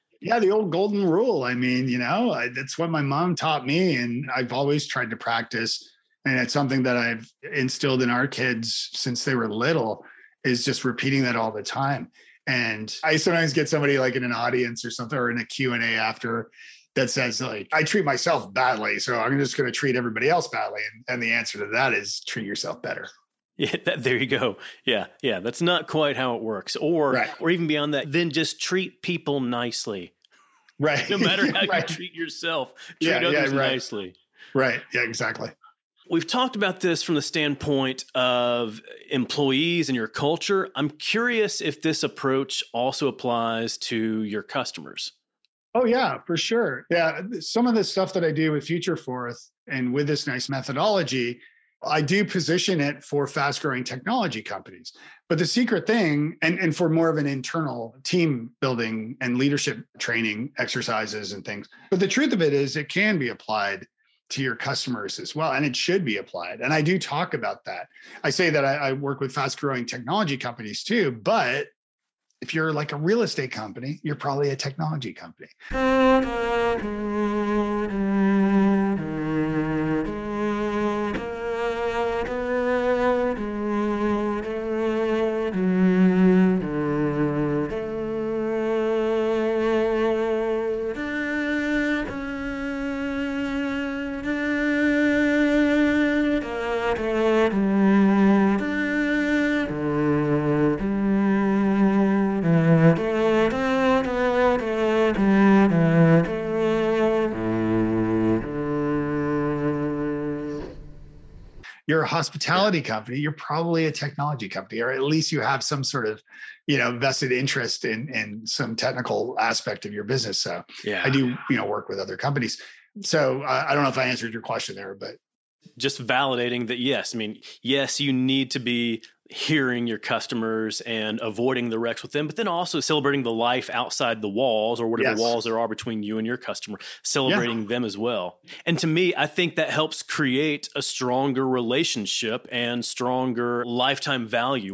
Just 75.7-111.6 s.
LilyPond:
\new Staff \with { instrumentName = "cello" } { \time 4/4 \tempo 4 = 55 c'8 ais8 gis4 g4 dis4 | gis4 ais4 b4 gis4 | a4 fis4 d4 a4~ | a2 d'4 cis'4~ |
cis'4 d'2 ais8 a8 | g4 d'4 d4 g4~ | g8 e8 a8 c'8 b8 a8 g8 e8 | a4 a,4 d2 | }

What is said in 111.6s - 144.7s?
You're a hospitality yeah. company, you're probably a technology company, or at least you have some sort of, you know, vested interest in in some technical aspect of your business. So yeah. I do, you know, work with other companies. So uh, I don't know if I answered your question there, but just validating that yes, I mean, yes, you need to be hearing your customers and avoiding the wrecks with them, but then also celebrating the life outside the walls or whatever yes. walls there are between you and your customer, celebrating yeah. them as well. And to me, I think that helps create a stronger relationship and stronger lifetime value